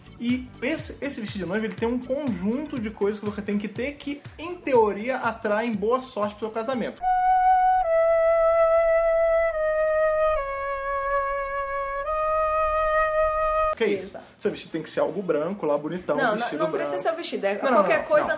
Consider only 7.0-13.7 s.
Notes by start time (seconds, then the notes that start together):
7.00 F#5
7.83 E5
9.52 D#5
10.36 C#5
12.04 D#5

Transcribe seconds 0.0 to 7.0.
E esse, esse vestido de noiva ele tem um conjunto de coisas que você tem que ter que, em teoria, atraem boa sorte pro seu casamento.